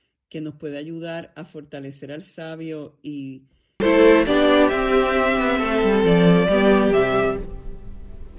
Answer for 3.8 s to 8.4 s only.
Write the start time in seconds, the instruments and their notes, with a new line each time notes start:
3.80 cello A3, viola E4, violin A4 C5
4.26 cello B3, viola D4, violin G4 D5
4.68 viola C4, cello C4, violin E5
5.38 cello B3
5.58 cello A3, violin A4
5.83 cello G3
6.03 cello F3, violin D5
6.47 cello G3, viola B3, violin G4
6.91 cello C3, viola G3, violin E5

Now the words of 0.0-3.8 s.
que nos puede ayudar a fortalecer al sabio y,